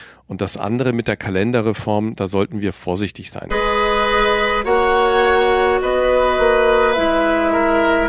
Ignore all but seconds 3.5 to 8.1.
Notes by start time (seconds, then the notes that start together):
3.50 G#3 G#4 B4 D#5
4.63 A#3 F#4 C#5 F#5
5.81 B3 B4 D#5
6.38 A#3
6.93 G#3 E4 E5
7.52 A#4